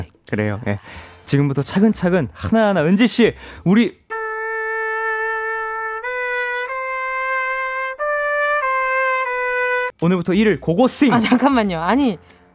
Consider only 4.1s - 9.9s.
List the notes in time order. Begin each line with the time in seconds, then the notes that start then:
4.10 A4
6.02 B4
6.68 C5
7.99 D5
8.61 C5
9.25 B4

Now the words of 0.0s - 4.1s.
그래요. 예. 지금부터 차근차근 하나하나 은지 씨, 우리